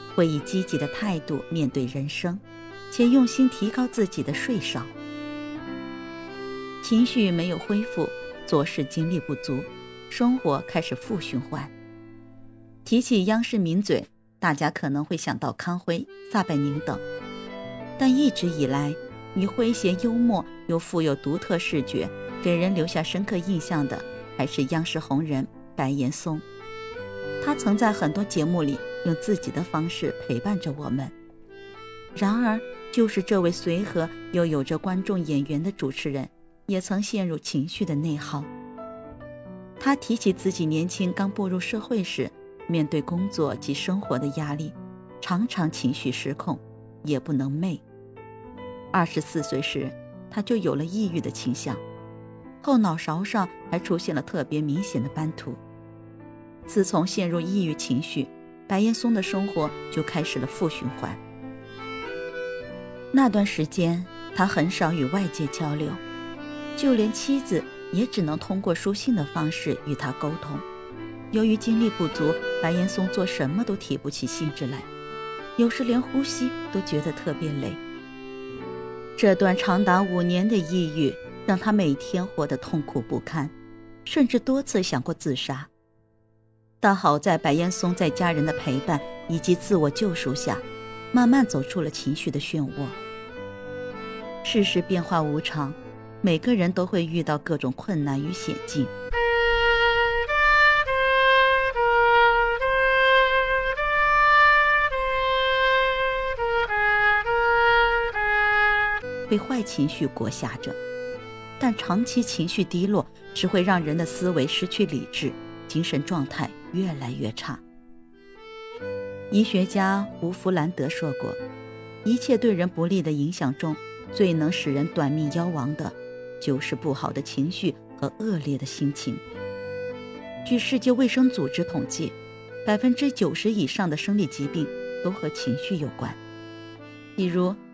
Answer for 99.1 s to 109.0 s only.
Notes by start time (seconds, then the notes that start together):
99.12 A#4
100.27 D5
100.86 C5
101.75 A#4
102.60 C5
103.75 D5
104.90 C5
106.37 A#4
106.68 G#4
107.24 A#4
108.13 G#4